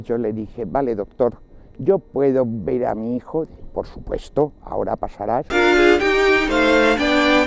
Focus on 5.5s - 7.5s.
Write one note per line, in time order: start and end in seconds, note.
5.50 6.00 D4
5.50 6.00 F4
5.50 5.76 A#4
5.50 5.99 F5
5.76 5.99 G#4
5.99 6.96 D#4
5.99 6.48 D#4
5.99 6.48 G4
5.99 6.48 G5
6.48 6.97 A3
6.48 6.97 C5
6.48 6.98 F5
6.96 7.47 B3
6.96 7.45 D4
6.96 7.46 D5
6.96 7.47 G5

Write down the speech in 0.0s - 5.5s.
yo le dije, vale doctor, yo puedo ver a mi hijo, por supuesto, ahora pasarás,